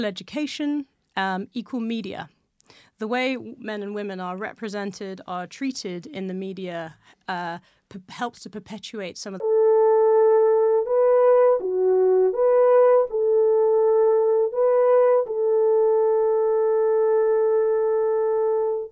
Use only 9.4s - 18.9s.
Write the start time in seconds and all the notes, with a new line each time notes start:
9.40 A4
10.86 B4
11.60 F#4
12.33 B4
13.10 A4
14.52 B4
15.26 A4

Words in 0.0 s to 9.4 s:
education, um, equal media the way men and women are represented, are treated in the media, uh, p- helps to perpetuate some of